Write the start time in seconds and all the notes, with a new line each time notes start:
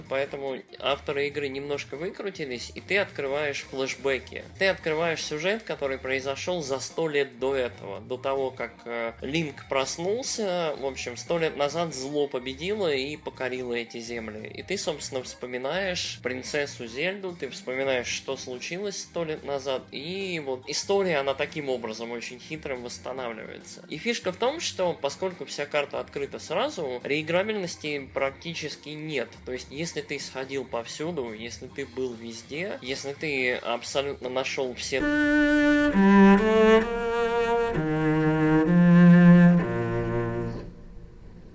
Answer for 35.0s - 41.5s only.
35.00 D4
35.94 G3
36.38 A3
36.82 A#3
37.76 D#3
38.66 F3
39.62 A#2